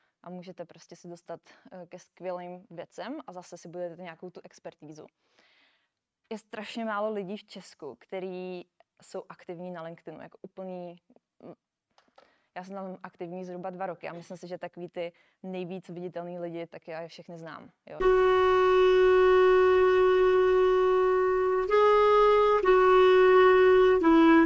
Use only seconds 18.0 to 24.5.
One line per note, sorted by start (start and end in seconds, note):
18.00 21.68 F#4
21.68 22.60 G#4
22.62 24.00 F#4
24.00 24.46 E4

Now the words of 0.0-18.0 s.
a můžete prostě si dostat uh, ke skvělým věcem a zase si budete nějakou tu expertízu. Je strašně málo lidí v Česku, kteří jsou aktivní na LinkedInu, jako úplný já jsem tam aktivní zhruba dva roky a myslím si, že takový ty nejvíc viditelný lidi, tak já je všechny znám. Jo?